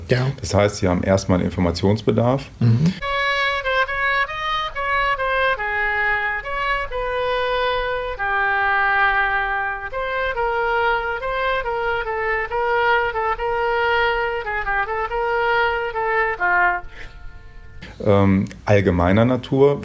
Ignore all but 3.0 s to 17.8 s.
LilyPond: \new Staff \with { instrumentName = "oboe" } { \time 4/4 \tempo 4 = 139 cis''4. c''8 cis''4 dis''4 | cis''4 c''4 gis'2 | cis''4 b'2. | g'1 |
c''4 ais'2 c''4 | ais'4 a'4 ais'4. a'8 | ais'2~ ais'8 gis'8 g'8 a'8 | ais'2 a'4 f'4 | }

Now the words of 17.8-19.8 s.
ähm, allgemeiner Natur.